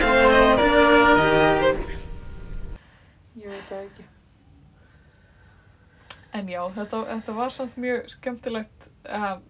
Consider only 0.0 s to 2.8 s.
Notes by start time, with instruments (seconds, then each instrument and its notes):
0.00 cello A3 C4, oboe C5, violin F5
0.30 violin D#5
0.56 cello A#3 D4, oboe A#4, violin D5
1.15 cello D#3 G4, violin D#5
1.60 violin C5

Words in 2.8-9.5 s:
Ég veit það ekki. En já, þetta, þetta var samt mjög skemmtilegt uh,